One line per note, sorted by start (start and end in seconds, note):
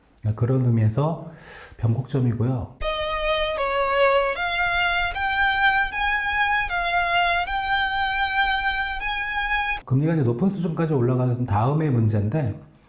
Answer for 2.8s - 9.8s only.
2.81 3.57 D#5
3.57 4.35 C#5
4.35 5.13 F5
5.14 5.91 G5
5.91 6.69 G#5
6.69 7.46 F5
7.46 8.99 G5
8.99 9.77 G#5